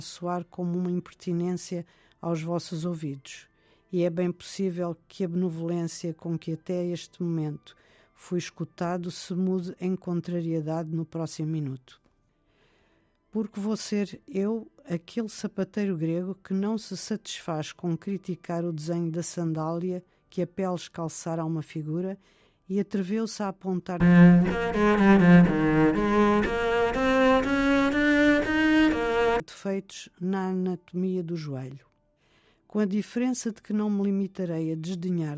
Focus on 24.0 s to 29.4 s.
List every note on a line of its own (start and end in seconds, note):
24.00 24.46 F3
24.51 24.74 A#3
24.74 24.98 G#3
24.98 25.20 G3
25.20 25.44 F3
25.48 25.94 D#3
25.94 26.43 G#3
26.45 26.94 A#3
26.94 27.43 C4
27.44 27.92 C#4
27.92 28.41 D4
28.45 28.91 D#4
28.91 29.40 A#3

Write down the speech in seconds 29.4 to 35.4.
defeitos na anatomia do joelho. Com a diferença de que não me limitarei a desdenhar